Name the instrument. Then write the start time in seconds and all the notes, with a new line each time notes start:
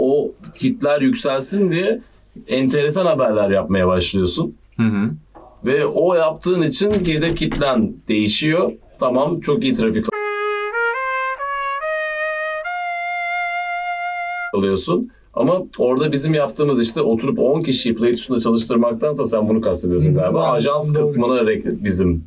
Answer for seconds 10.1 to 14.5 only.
trumpet
10.11 G#4
10.72 A#4
10.93 C5
11.38 C#5
11.80 D#5
12.64 F5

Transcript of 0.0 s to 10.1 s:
o kitler yükselsin diye enteresan haberler yapmaya başlıyorsun. Hı hı. Ve o yaptığın için hedef kitlen değişiyor. Tamam çok iyi trafik